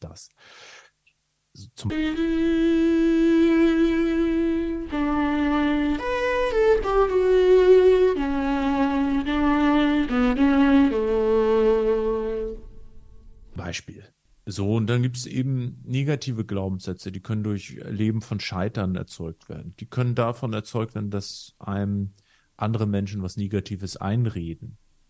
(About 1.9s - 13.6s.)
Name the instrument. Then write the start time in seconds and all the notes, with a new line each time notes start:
viola
1.90 D#4
2.15 E4
4.91 D4
5.99 B4
6.51 A4
6.83 G4
7.09 F#4
8.16 C#4
9.25 D4
10.09 B3
10.36 C#4
10.90 A3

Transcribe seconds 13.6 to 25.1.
Beispiel. So, und dann gibt es eben negative Glaubenssätze, die können durch Leben von Scheitern erzeugt werden. Die können davon erzeugt werden, dass einem andere Menschen was Negatives einreden.